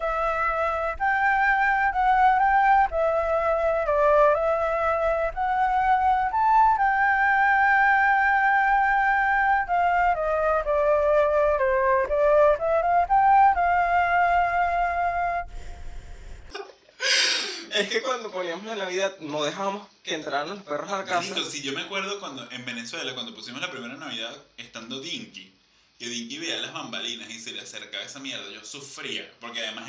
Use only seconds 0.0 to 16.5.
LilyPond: \new Staff \with { instrumentName = "flute" } { \time 4/4 \tempo 4 = 124 e''2 g''2 | fis''4 g''4 e''2 | d''4 e''2 fis''4~ | fis''4 a''4 g''2~ |
g''1 | f''4 dis''4 d''2 | c''4 d''4 e''8 f''8 g''4 | f''1 | }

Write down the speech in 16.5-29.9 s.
Es que cuando poníamos la Navidad no dejábamos que entraran los perros a la casa. Marico, sí, yo me acuerdo cuando en Venezuela, cuando pusimos la primera Navidad, estando Dinky, que Dinky veía las bambalinas y se le acercaba esa mierda, yo sufría, porque además